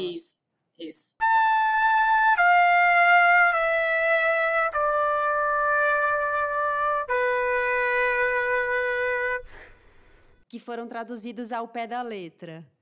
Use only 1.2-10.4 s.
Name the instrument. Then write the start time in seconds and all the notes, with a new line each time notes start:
trumpet
1.20 A5
2.37 F5
3.53 E5
4.72 D5
7.08 B4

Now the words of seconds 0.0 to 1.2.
Isso, isso.